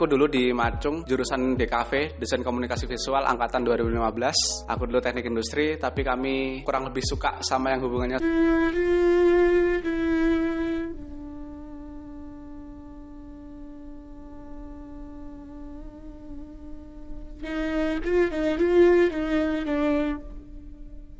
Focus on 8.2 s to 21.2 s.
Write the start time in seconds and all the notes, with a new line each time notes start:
8.20 E4
8.73 F4
9.83 E4
10.92 D4
17.44 D#4
18.04 F4
18.31 D#4
18.58 F4
19.10 D#4
19.65 D4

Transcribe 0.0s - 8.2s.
dulu di Macung, jurusan DKV, Desain Komunikasi Visual, angkatan 2015. Aku dulu teknik industri, tapi kami kurang lebih suka sama yang hubungannya